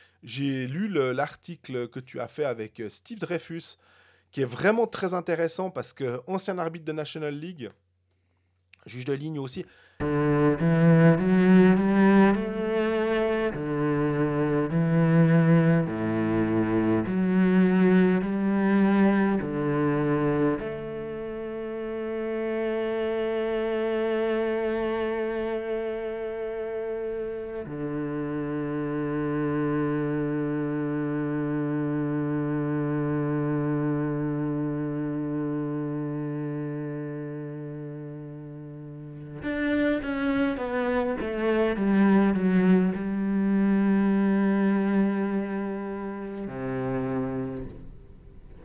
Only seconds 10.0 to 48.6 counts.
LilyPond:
\new Staff \with { instrumentName = "cello" } { \time 4/4 \tempo 4 = 51 d8 e8 fis8 g8 a4 d4 | e4 a,4 fis4 g4 | d4 a2.~ | a2. d4~ |
d1~ | d1~ | d4 d'8 cis'8 b8 a8 g8 fis8 | g2. c4 | }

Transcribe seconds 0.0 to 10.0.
J'ai lu le- l'article que tu as fait avec euh, Steve Dreyfus, qui est vraiment très intéressant parce que ancien arbitre de National League, juge de ligne aussi,